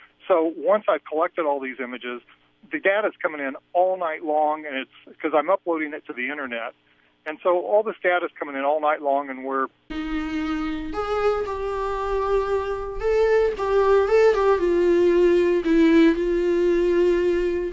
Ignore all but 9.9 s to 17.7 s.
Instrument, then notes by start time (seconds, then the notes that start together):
viola
9.90 D#4
10.93 G#4
11.45 G4
13.00 A4
13.57 G4
14.08 A4
14.34 G4
14.58 F4
15.64 E4
16.15 F4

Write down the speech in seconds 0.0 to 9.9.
So once I've collected all these images, the data is coming in all night long, and it's because I'm uploading it to the internet. And so all this data is coming in all night long, and we're